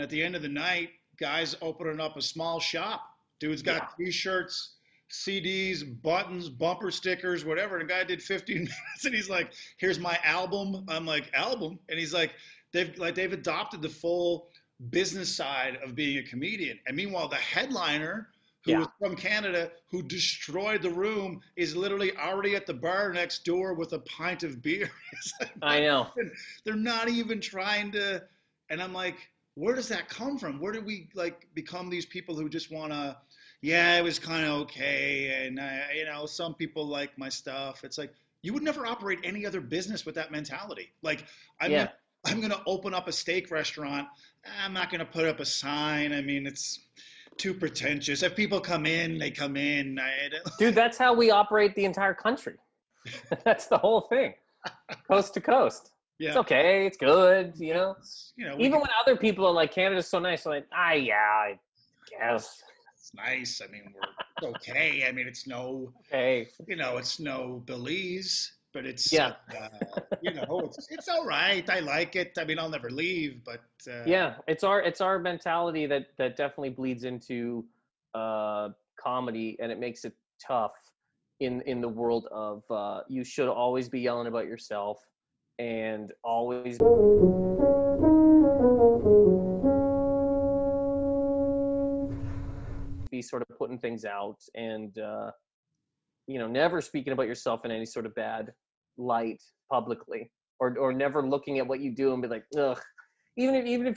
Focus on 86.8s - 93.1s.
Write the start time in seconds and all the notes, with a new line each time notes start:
86.80 A#3
86.96 G#3
87.20 F#3
87.58 C#4
88.02 D#4
88.41 C#4
88.59 B3
88.78 A#3
89.03 G#3
89.24 F#3
89.62 C#4